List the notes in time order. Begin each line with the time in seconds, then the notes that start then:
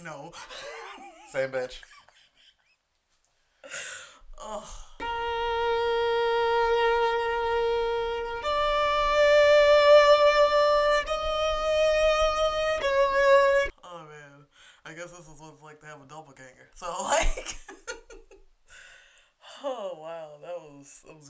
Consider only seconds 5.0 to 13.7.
5.00 A#4
8.42 D5
11.06 D#5
12.81 C#5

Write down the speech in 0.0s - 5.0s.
no Same bitch. oh